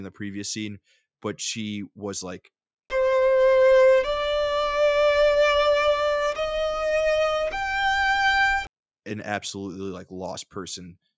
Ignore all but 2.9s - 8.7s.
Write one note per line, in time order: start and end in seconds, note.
2.90 4.04 C5
4.04 6.35 D5
6.35 7.50 D#5
7.52 8.67 G5